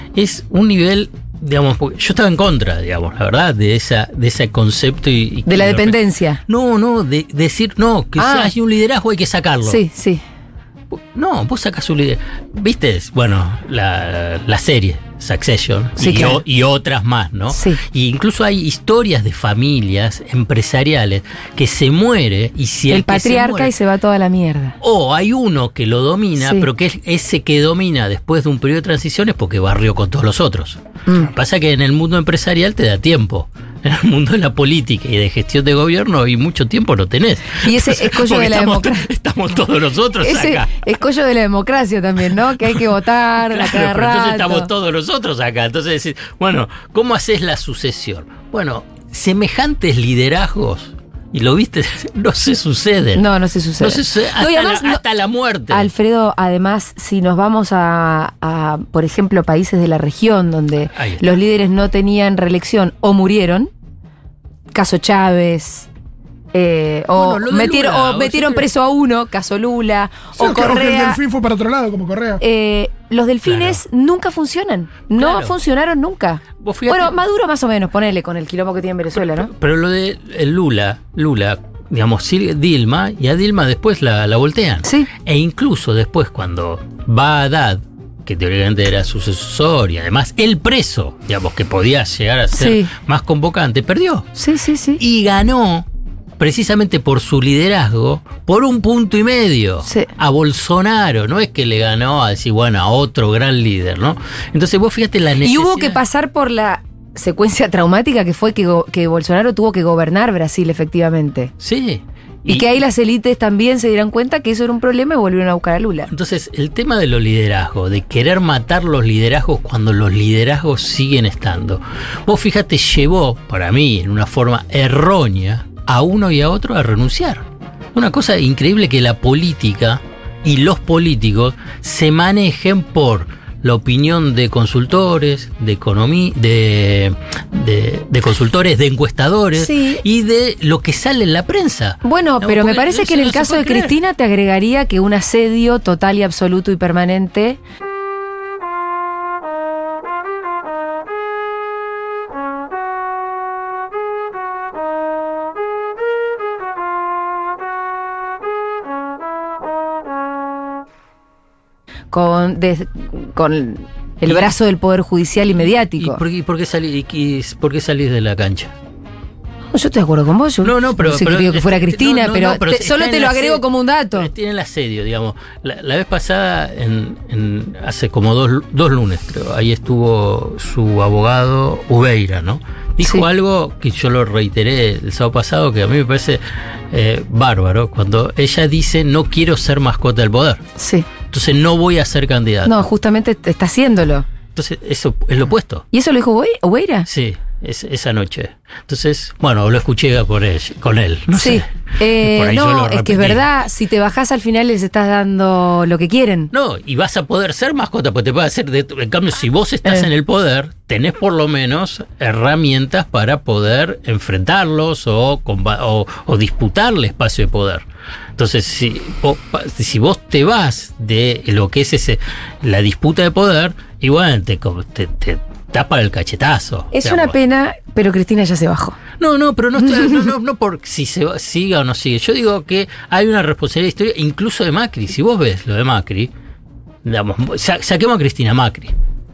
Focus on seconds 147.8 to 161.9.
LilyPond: \new Staff \with { instrumentName = "trombone" } { \time 4/4 \tempo 4 = 147 g'2 f'2 | dis'4. f'8 g'8 f'8 dis'4 | gis'2. cis'4 | fis'2. gis'4 |
fis'4 dis'2 gis'4 | ais'4 gis'8 fis'8 f'2 | fis'2 gis'4 cis'4 | e'4 dis'4 cis'2 | }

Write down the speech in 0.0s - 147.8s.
es un nivel, digamos, porque yo estaba en contra, digamos, la verdad, de esa, de ese concepto y, y De la dependencia. No, no, de decir no, que Ah. si hay un liderazgo hay que sacarlo. Sí, sí. No, vos sacas un liderazgo. ¿Viste? Bueno, la, la serie Succession Sí, y, claro. o- y otras más, ¿no? Sí. Y incluso hay historias de familias empresariales que se muere y si el, el se patriarca muere- y se va toda la mierda. o hay uno que lo domina, Sí. pero que es ese que domina después de un periodo de transición es porque barrió con todos los otros. Mm. Pasa que en el mundo empresarial te da tiempo. En el mundo de la política y de gestión de gobierno y mucho tiempo no tenés. Y ese escollo de la estamos, democracia. estamos todos nosotros Ese acá. escollo de la democracia también, ¿no? Que hay que votar a Claro, cada pero entonces estamos todos nosotros acá. Entonces decís, bueno, ¿cómo haces la sucesión? Bueno, semejantes liderazgos, y lo viste, no se suceden. No, no se sucede. No se sucede No, y hasta, además la, no- hasta la muerte. Alfredo, además, si nos vamos a, a, por ejemplo, países de la región donde los líderes no tenían reelección o murieron, caso Chávez, eh, o Bueno, metieron, Lula, o o metieron sea, preso a uno, caso Lula, Sí, o que- que el Correa. delfín fue para otro lado, como Correa. eh, los delfines nunca funcionan. No Claro. funcionaron nunca. Bueno, Maduro más o menos, ponele con el quilombo que tiene en Venezuela, ¿no? Pero lo de Lula, Lula, digamos, sigue Dilma, y a Dilma después la, la voltean. Sí. E incluso después cuando va Haddad, que teóricamente era su sucesor, y además el preso, digamos, que podía llegar a ser Sí. más convocante, perdió. Sí, sí, sí. Y ganó precisamente por su liderazgo, por un punto y medio a Bolsonaro. No es que le ganó a decir, bueno, a otro gran líder, ¿no? Entonces vos fíjate la Y necesidad. hubo que pasar por la secuencia traumática que fue que, que Bolsonaro tuvo que gobernar Brasil, efectivamente. Sí. Y, que ahí las élites también se dieron cuenta que eso era un problema y volvieron a buscar a Lula. Entonces, el tema de los liderazgos, de querer matar los liderazgos cuando los liderazgos siguen estando. Vos fíjate, llevó, para mí, en una forma errónea, a uno y a otro a renunciar. Una cosa increíble que la política y los políticos se manejen por la opinión de consultores, de economía, de, de- de consultores, de encuestadores Sí. y de lo que sale en la prensa. Bueno, No, pero me parece que en el caso de creer. Cristina te agregaría que un asedio total y absoluto y permanente